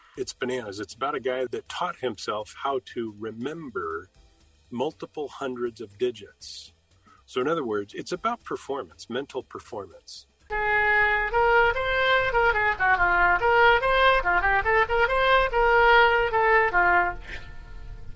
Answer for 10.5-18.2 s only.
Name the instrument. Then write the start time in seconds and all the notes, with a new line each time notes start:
oboe
10.50 G#4
11.32 A#4
11.74 C5
12.32 A#4
12.53 G#4
12.79 F#4
12.97 F4
13.40 A#4
13.81 C5
14.23 F4
14.41 G4
14.64 A4
14.88 A#4
15.08 C5
15.52 A#4
16.31 A4
16.72 F4